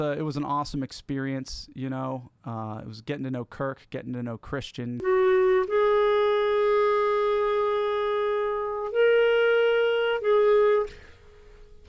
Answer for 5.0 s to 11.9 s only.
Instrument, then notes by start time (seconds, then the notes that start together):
clarinet
5.00 F#4
5.67 G#4
8.91 A#4
10.21 G#4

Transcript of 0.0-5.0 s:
a it was an awesome experience. You know, uh, it was getting to know Kirk, getting to know Christian,